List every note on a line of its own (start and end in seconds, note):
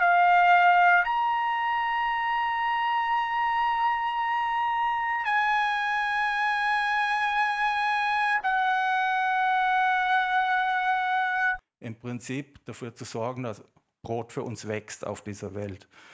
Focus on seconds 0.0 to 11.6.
0.00 1.04 F5
1.04 5.25 A#5
5.25 8.41 G#5
8.43 11.58 F#5